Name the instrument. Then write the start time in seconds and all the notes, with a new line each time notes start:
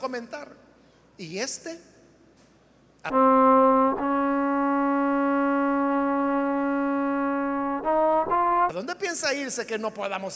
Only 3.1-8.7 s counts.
trombone
3.10 C4
3.98 C#4
7.83 D#4
8.29 F4